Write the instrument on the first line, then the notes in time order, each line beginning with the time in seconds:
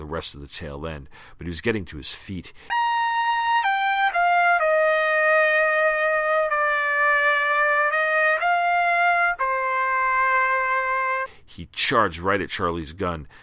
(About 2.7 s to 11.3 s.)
trumpet
2.70 A#5
3.63 G5
4.13 F5
4.60 D#5
6.50 D5
7.91 D#5
8.40 F5
9.39 C5